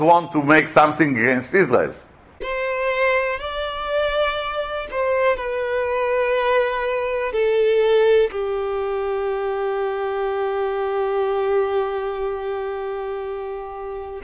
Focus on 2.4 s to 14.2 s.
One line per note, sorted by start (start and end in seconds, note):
2.42 3.39 C5
3.39 4.87 D5
4.90 5.36 C5
5.36 7.32 B4
7.32 8.30 A4
8.31 14.21 G4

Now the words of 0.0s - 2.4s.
want to make something against Israel.